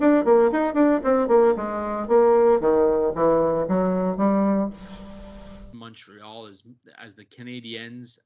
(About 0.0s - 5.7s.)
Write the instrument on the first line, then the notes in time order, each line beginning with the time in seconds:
bassoon
0.00 D4
0.24 A#3
0.52 D#4
0.73 D4
1.04 C4
1.28 A#3
1.56 G#3
2.07 A#3
2.60 D#3
3.15 E3
3.68 F#3
4.17 G3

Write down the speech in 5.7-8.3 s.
Montreal as as the Canadiens